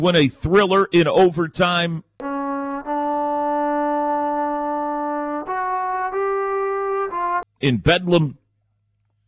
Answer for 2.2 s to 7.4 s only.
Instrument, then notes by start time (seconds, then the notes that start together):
trombone
2.20 C#4
2.85 D4
5.47 F#4
6.12 G4
7.10 F4